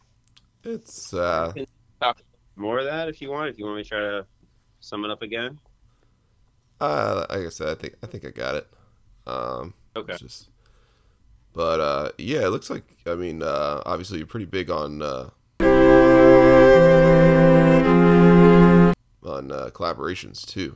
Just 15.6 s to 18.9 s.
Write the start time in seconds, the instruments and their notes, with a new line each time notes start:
15.60 cello C3, viola E4, violin G4 C5
16.69 cello E3, viola C4
17.82 cello F3, violin F4 G#4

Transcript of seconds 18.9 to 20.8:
on uh, collaborations too.